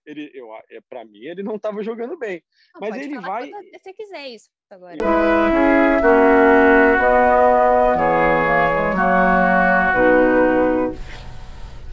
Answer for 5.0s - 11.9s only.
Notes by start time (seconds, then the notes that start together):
5.00 G#3 E4 B4 E5
5.51 C#4 G#4
6.01 A#3 C#4 F#4
6.97 B3 D#5
7.94 E3 G#4 C#5
8.45 A#3
8.72 G#3
8.92 F#3 A#3 F#4
9.93 B2 D#4 B4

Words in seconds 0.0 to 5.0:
Ele, eu, é, para mim, ele não estava jogando bem. Não, mas ele vai. Se você quiser isso agora.